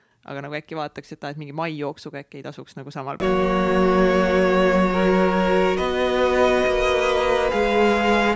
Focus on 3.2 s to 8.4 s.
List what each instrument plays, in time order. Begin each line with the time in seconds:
3.20 cello F#3, viola A#3, violin F#4 C#5
4.92 viola F#4, violin A#4
5.76 cello B3, violin B4 D#5
6.66 cello A#3
7.50 cello G#3, viola G#4, violin F5